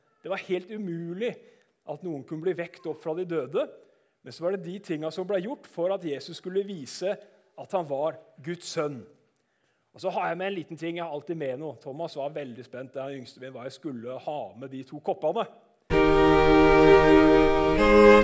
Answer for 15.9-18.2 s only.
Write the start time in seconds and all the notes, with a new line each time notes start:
15.90 D#3 D#4 G4 A#4
17.77 G#3 G#4 C5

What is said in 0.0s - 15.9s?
Det var helt umulig at noen kunne bli vekt opp fra de døde. Men så var det de tinga som ble gjort for at Jesus skulle vise at han var Guds sønn. Og så har jeg med en liten ting. Jeg har alltid med noe. Thomas var veldig spent der yngste min, hva jeg skulle ha med de to koppene.